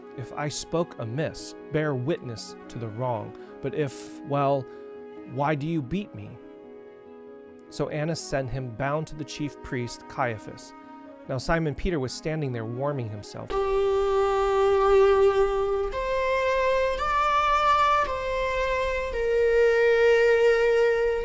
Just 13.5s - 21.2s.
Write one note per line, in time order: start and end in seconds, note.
13.50 15.91 G4
15.92 16.98 C5
16.98 18.05 D5
18.06 19.12 C5
19.12 21.25 A#4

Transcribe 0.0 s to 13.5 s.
If I spoke amiss, bear witness to the wrong. But if, well, why do you beat me? So Annas sent him bound to the chief priest Caiaphas. Now Simon Peter was standing there warming himself.